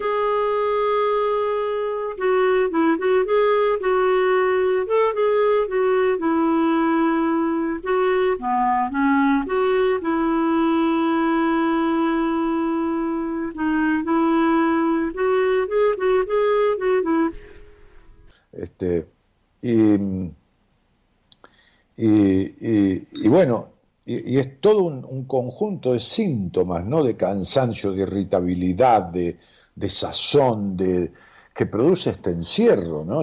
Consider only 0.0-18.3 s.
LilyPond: \new Staff \with { instrumentName = "clarinet" } { \time 4/4 \tempo 4 = 111 gis'1 | fis'4 e'8 fis'8 gis'4 fis'4~ | fis'4 a'8 gis'4 fis'4 e'8~ | e'2~ e'8 fis'4 b8~ |
b8 cis'4 fis'4 e'4.~ | e'1~ | e'4 dis'4 e'2 | fis'4 gis'8 fis'8 gis'4 fis'8 e'8 | }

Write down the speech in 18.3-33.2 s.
Este, mm, y- y bueno, y, es todo un, un conjunto de síntomas, ¿no? De cansancio, de irritabilidad, de, de sazón, de que produce este encierro, ¿no?